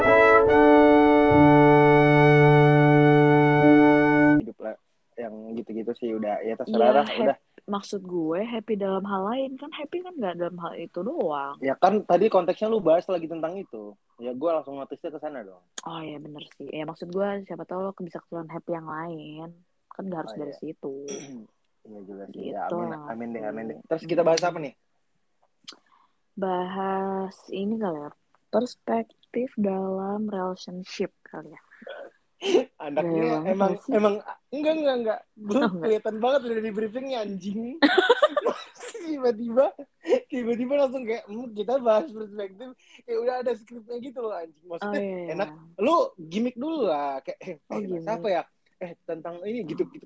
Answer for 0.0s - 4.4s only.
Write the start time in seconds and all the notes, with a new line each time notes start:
0.00 C#4 E4 A4 E5
0.46 D4 F#5
1.31 D3
3.60 D4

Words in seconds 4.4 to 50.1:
hidup lah. Yang gitu-gitu sih udah ya terserah Iya, lah. Udah. Maksud gue happy dalam hal lain kan happy kan gak dalam hal itu doang. Ya kan tadi konteksnya lu bahas lagi tentang itu. Ya gue langsung notisnya ke sana dong. Oh iya bener sih. Ya maksud gue siapa tahu lo bisa keterlaluan happy yang lain. Kan gak harus Oh, dari iya. situ. Iya juga sih. Ya, Gitu amin, lah. amin deh, amin deh. Terus kita bahas apa nih? Bahas ini kali ya. Perspektif dalam relationship kali ya. Anaknya banget emang sih? emang enggak enggak enggak. Gue Oh, kelihatan banget udah di briefingnya anjing. tiba-tiba tiba-tiba langsung kayak "Hmm, kita bahas perspektif ya udah ada skripnya gitu loh anjing. Oh Maksudnya iya. enak. lu gimmick dulu lah kayak eh, Oh, eh, bahas gimmick. apa ya? Eh tentang ini gitu, gitu.